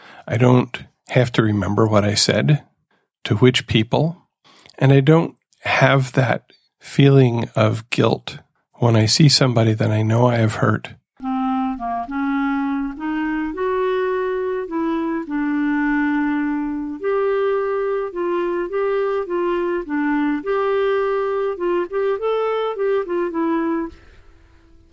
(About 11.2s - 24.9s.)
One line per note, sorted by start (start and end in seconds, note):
11.20 11.77 C4
11.77 12.06 A#3
12.07 12.94 C#4
12.96 13.53 D#4
13.53 14.67 F#4
14.67 15.25 E4
15.27 17.00 D4
17.00 18.12 G4
18.12 18.69 F4
18.69 19.26 G4
19.26 19.84 F4
19.85 20.43 D4
20.43 21.57 G4
21.57 21.85 F4
21.90 22.19 G4
22.19 22.76 A4
22.76 23.05 G4
23.05 23.30 F4
23.30 23.88 E4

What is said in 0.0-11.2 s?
I don't have to remember what I said to which people, and I don't have that feeling of guilt when I see somebody that I know I have hurt